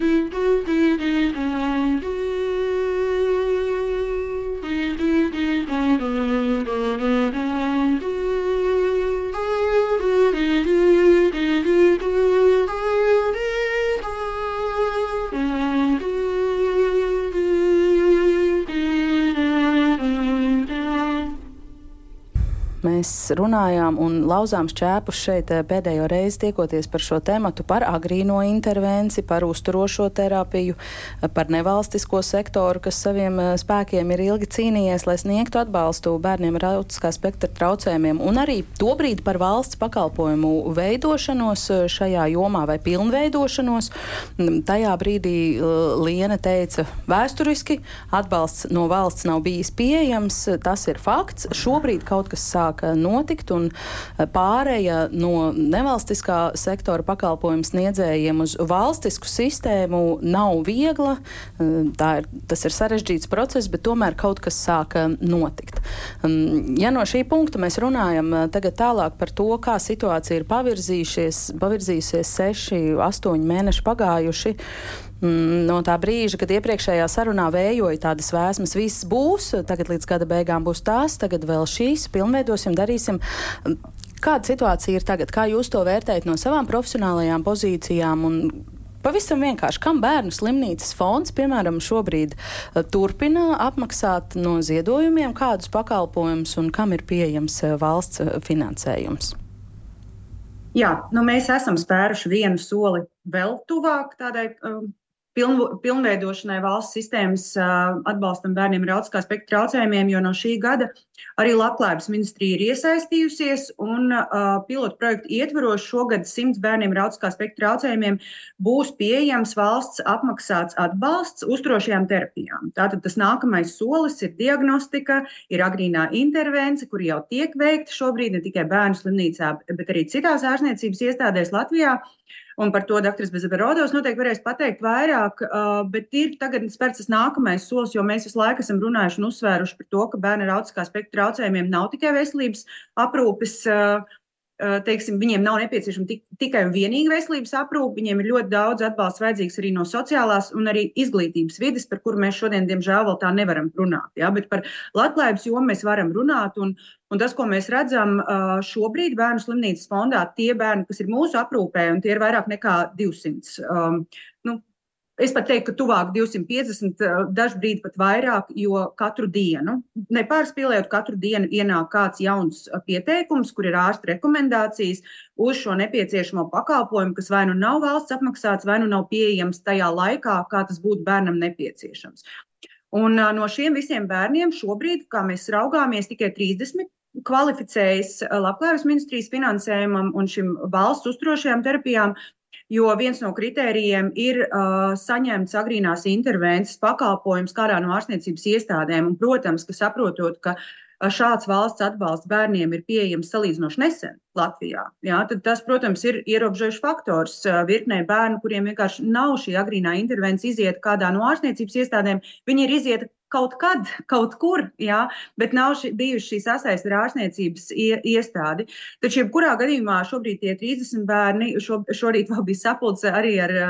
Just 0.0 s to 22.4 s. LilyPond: \new Staff \with { instrumentName = "viola" } { \time 4/4 \tempo 4 = 90 e'8 fis'8 e'8 dis'8 cis'4 fis'4~ | fis'2. dis'8 e'8 | dis'8 cis'8 b4 ais8 b8 cis'4 | fis'2 gis'4 fis'8 dis'8 |
f'4 dis'8 f'8 fis'4 gis'4 | ais'4 gis'2 cis'4 | fis'2 f'2 | dis'4 d'4 c'4 d'4 | }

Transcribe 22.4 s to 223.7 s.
Mēs runājām un lauzām šķēpus šeit eh, pēdējo reizi tiekoties par šo tematu, par agrīno intervenciju, par uzturošo terapiju, eh, par nevalstisko sektoru, kas saviem eh, spēkiem ir ilgi cīnījies, lai sniegtu atbalstu bērniem ar autiskā spektra traucējumiem, un arī tobrīd par valsts pakalpojumu veidošanos šajā jomā vai pilnveidošanos. Mm, tajā brīdī Liena teica, vēsturiski atbalsts no valsts nav bijis pieejams, tas ir fakts. Šobrīd kaut kas sāk sāk notikt, un eh, pāreja no nevalstiskā sektora pakalpojumu sniedzējiem uz valstisku sistēmu nav viegla. Eh, ir, tas ir sarežģīts process, bet tomēr kaut kas sāka notikt. Um, ja no šī punkta mēs runājam eh, tagad tālāk par to, kā situācija ir pavirzījusies seši, astoņi mēneši pagājuši, Mm, no tā brīža, kad iepriekšējā sarunā vējoja tādas vēsmas, viss būs, tagad līdz gada beigām būs tās, tagad vēl šīs, pilnveidosim, darīsim. Kāda situācija ir tagad? Kā jūs to vērtējat no savām profesionālajām pozīcijām? Un Pavisam vienkārši, kam bērnu slimnīcas fonds, piemēram, šobrīd uh, turpina apmaksāt no ziedojumiem kādus pakalpojumus un kam ir pieejams uh, valsts uh, finansējums? Jā, nu mēs esam spēruši vienu soli vēl tuvāk tādai um, piln, pilnveidošanai valsts sistēmas atbalstam bērniem ar autiskā spektra traucējumiem, jo no šī gada arī Labklājības ministrija ir iesaistījusies un pilotu projektu ietvaros šogad simts bērniem ar autiskā spektra traucējumiem būs pieejams valsts apmaksāts atbalsts uzturošajām terapijām. Tātad tas nākamais solis ir diagnostika, ir agrīnā intervence, kur jau tiek veikta šobrīd ne tikai bērnu slimnīcā, bet arī citās ārstniecības iestādēs Latvijā. Un par to doktors Bezaberodos noteikti varēs pateikt vairāk, bet ir tagad spērts tas nākamais solis, jo mēs visu laiku esam runājuši un uzsvēruši par to, ka bērni ar autiskā spektra traucējumiem nav tikai veselības aprūpes teiksim, viņiem nav nepieciešama tik, tikai un vienīgi veselības aprūpe, viņiem ir ļoti daudz atbalsta vajadzīgs arī no sociālās un arī izglītības vidas, par kuru mēs šodien, diemžēl, vēl tā nevaram runāt. Ja? Bet par labklājības jomu mēs varam runāt. Un, un tas, ko mēs redzam eh, šobrīd bērnu slimnīcas fondā, tie bērni, kas ir mūsu aprūpē, un tie ir vairāk nekā 200. Um, nu, Es pat teiktu, ka tuvāk 250, dažbrīd pat vairāk, jo katru dienu, nepārspīlējot, katru dienu ienāk kāds jauns pieteikums, kur ir ārsta rekomendācijas uz šo nepieciešamo pakalpojumu, kas vai nu nav valsts apmaksāts, vai nu nav pieejams tajā laikā, kā tas būtu bērnam nepieciešams. Un no šiem visiem bērniem šobrīd, kā mēs raugāmies, tikai 30 kvalificējas Labklājības ministrijas finansējumam un šim valsts uzturošajām terapijām, jo viens no kritērijiem ir uh, saņemts agrīnās intervences pakalpojums kādā no ārstniecības iestādēm. Un, protams, ka saprotot, ka šāds valsts atbalsts bērniem ir pieejams salīdzinoši nesen Latvijā, jā, tas, protams, ir ierobežojuši faktors virknē bērnu, kuriem vienkārši nav šī agrīnā intervence iziet kādā no ārstniecības iestādēm. Viņi ir iziet kaut kad, kaut kur, jā, bet nav ši, bijuši šī sasaiste ar ārstniecības iestādi. Taču, jebkurā gadījumā, šobrīd tie 30 bērni, šo, šorīt vēl bija sapulce arī ar,